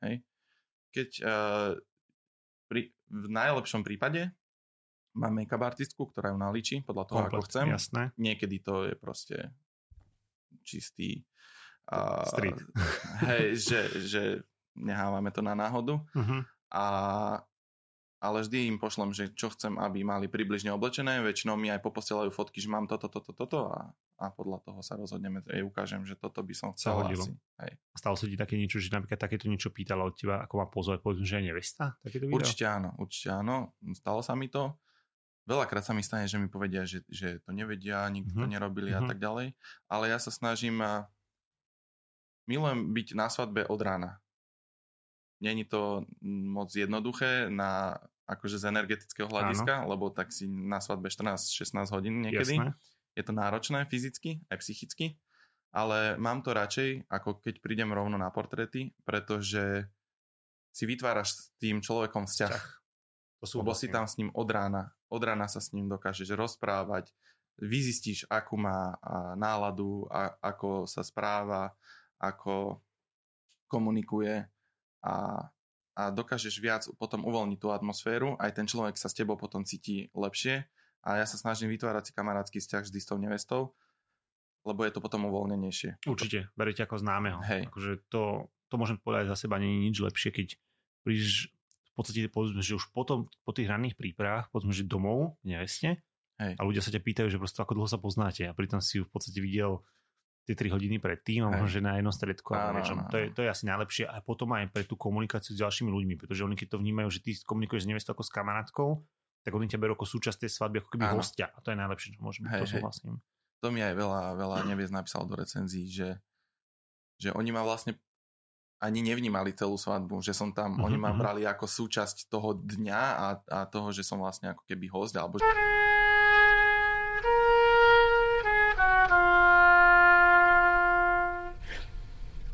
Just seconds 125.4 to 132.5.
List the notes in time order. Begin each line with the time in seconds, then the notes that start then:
125.40 A4
125.54 G#4
127.23 A#4
128.43 G#4
128.77 F#4
129.08 F4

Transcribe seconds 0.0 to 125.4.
Hej? Keď uh, pri, v najlepšom prípade mám make-up artistku, ktorá ju nalíči podľa toho, Komplet, ako chcem. Jasné. Niekedy to je proste čistý uh, street. Hej, že, že nehávame to na náhodu. Uh-huh. A ale vždy im pošlem, že čo chcem, aby mali približne oblečené. Väčšinou mi aj poposielajú fotky, že mám toto, toto, toto a, a podľa toho sa rozhodneme, jej ukážem, že toto by som chcel asi. Hej. Stalo sa ti také niečo, že napríklad takéto niečo pýtala od teba, ako má pozor, povedzme, že je nevesta? Takéto video? Určite áno, určite áno. Stalo sa mi to. Veľakrát sa mi stane, že mi povedia, že, že to nevedia, nikto mm-hmm. to mhm. nerobili mm-hmm. a mhm. tak ďalej. Ale ja sa snažím, milujem byť na svadbe od rána. Není to moc jednoduché na, akože z energetického hľadiska, Áno. lebo tak si na svadbe 14-16 hodín niekedy. Jasné. Je to náročné fyzicky, aj psychicky, ale mám to radšej, ako keď prídem rovno na portréty, pretože si vytváraš s tým človekom vzťah. Sú lebo si tam s ním od rána. Od rána sa s ním dokážeš rozprávať, vyzistíš, akú má náladu, a, ako sa správa, ako komunikuje a, a dokážeš viac potom uvoľniť tú atmosféru, aj ten človek sa s tebou potom cíti lepšie a ja sa snažím vytvárať si kamarátsky vzťah vždy s tou nevestou, lebo je to potom uvoľnenejšie. Určite, beriete ako známeho. Hej. Akože to, to môžem povedať za seba, nie je nič lepšie, keď prídeš v podstate povedzme, že už potom po tých ranných prípravách, povedzme, že domov, neveste, Hej. a ľudia sa ťa pýtajú, že prosto ako dlho sa poznáte a pritom si ju v podstate videl tie 3 hodiny predtým, a možno, že na jednom stredku. Áno, áno, to, je, to je asi najlepšie a potom aj pre tú komunikáciu s ďalšími ľuďmi, pretože oni keď to vnímajú, že ty komunikuješ s nevestou ako s kamarátkou, tak oni ťa berú ako súčasť tej svadby, ako keby áno. hostia. A to je najlepšie, čo môže byť, hej, to súhlasím. To mi aj veľa, veľa neviez napísal do recenzií, že, že oni ma vlastne ani nevnímali celú svadbu, že som tam, mm-hmm. oni ma mhm. brali ako súčasť toho dňa a, a toho, že som vlastne ako keby host, alebo